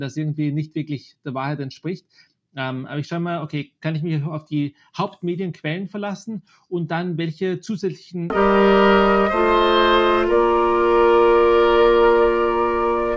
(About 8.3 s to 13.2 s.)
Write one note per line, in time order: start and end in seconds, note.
8.30 9.31 G3
8.30 9.29 G4
8.30 9.29 A#4
8.30 10.24 D#5
9.29 10.28 A3
9.29 13.16 F4
9.29 10.26 C5
10.27 13.16 A#3
10.27 13.16 A#4
10.27 13.16 D5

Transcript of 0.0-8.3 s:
das irgendwie nicht wirklich der Wahrheit entspricht. Ähm, aber ich schaue mal, okay, kann ich mich auf die Hauptmedienquellen verlassen und dann welche zusätzlichen